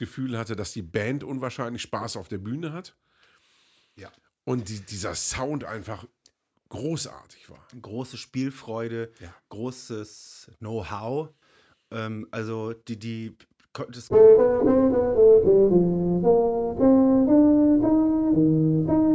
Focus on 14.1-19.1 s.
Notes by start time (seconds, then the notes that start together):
14.11 A3
14.37 B3
14.66 C4
14.92 B3
15.15 A3
15.44 G3
15.70 F3
16.23 A#3
16.79 C4
17.27 D4
17.82 D#4
18.32 D#3
18.87 D#4